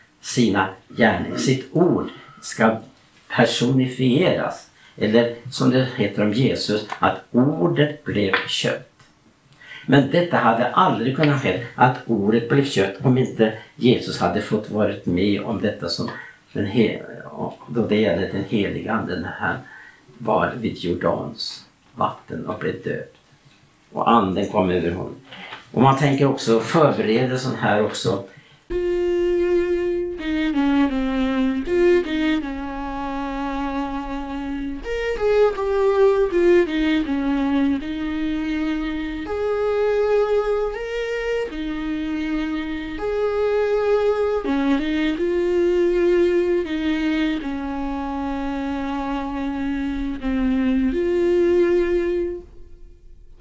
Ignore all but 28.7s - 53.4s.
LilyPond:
\new Staff \with { instrumentName = "viola" } { \time 4/4 \tempo 4 = 81 f'2 dis'8 cis'8 c'4 | f'8 dis'8 cis'2.~ | cis'16 ais'8 gis'8 g'4 f'8 dis'8 cis'8.~ | cis'16 dis'2 gis'4.~ gis'16~ |
gis'16 ais'4 dis'2 gis'8.~ | gis'4~ gis'16 cis'8 dis'8 f'4.~ f'16~ | f'16 dis'4 cis'2~ cis'8.~ | cis'4 c'4 f'2 | }